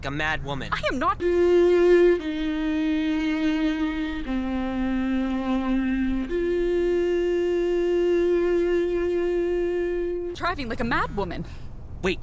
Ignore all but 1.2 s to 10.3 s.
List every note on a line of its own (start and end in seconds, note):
1.20 2.19 F4
2.19 4.22 D#4
4.25 6.28 C4
6.28 10.35 F4